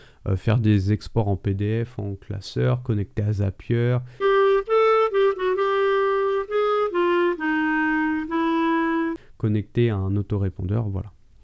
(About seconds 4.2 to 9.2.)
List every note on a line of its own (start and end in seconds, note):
4.20 4.63 G4
4.66 5.11 A4
5.11 5.33 G4
5.35 5.55 F#4
5.55 6.46 G4
6.47 6.90 G#4
6.90 7.36 F4
7.36 8.26 D#4
8.27 9.16 E4